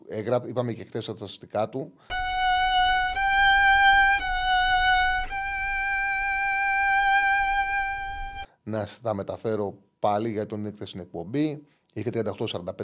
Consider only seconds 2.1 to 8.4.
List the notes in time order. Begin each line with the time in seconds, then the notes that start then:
2.10 F#5
3.14 G5
4.19 F#5
5.29 G5